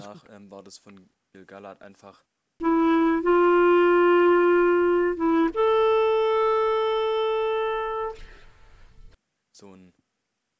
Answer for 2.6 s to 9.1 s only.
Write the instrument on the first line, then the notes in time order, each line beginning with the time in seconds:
clarinet
2.60 E4
3.22 F4
5.16 E4
5.53 A4